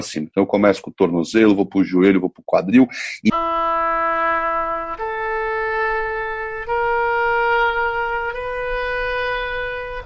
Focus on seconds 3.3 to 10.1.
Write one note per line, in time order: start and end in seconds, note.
3.30 4.97 E4
4.98 6.67 A4
6.67 8.33 A#4
8.33 10.02 B4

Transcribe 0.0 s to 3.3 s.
cima. Então eu começo com o tornozelo, vou para o joelho, vou para o quadril, e